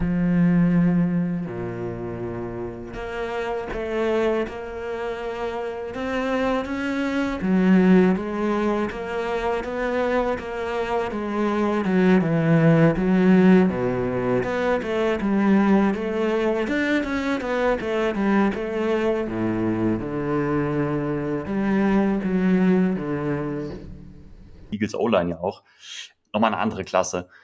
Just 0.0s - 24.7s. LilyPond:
\new Staff \with { instrumentName = "cello" } { \time 4/4 \tempo 4 = 81 f2 ais,2 | ais4 a4 ais2 | c'4 cis'4 fis4 gis4 | ais4 b4 ais4 gis4 |
fis8 e4 fis4 b,4 b8 | a8 g4 a4 d'8 cis'8 b8 | a8 g8 a4 a,4 d4~ | d4 g4 fis4 d4 | }